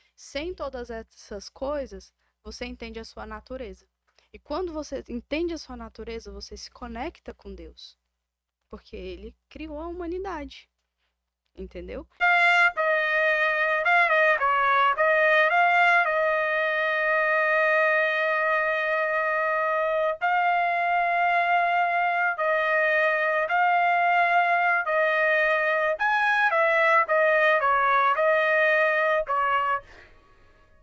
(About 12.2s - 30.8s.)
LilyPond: \new Staff \with { instrumentName = "trumpet" } { \time 4/4 \tempo 4 = 109 f''4 dis''2 f''8 dis''8 | cis''4 dis''4 f''4 dis''4~ | dis''1~ | dis''2~ dis''8 f''4.~ |
f''2~ f''8 dis''4.~ | dis''8 f''2~ f''8 dis''4~ | dis''4 gis''4 e''4 dis''4 | cis''4 dis''2 cis''4 | }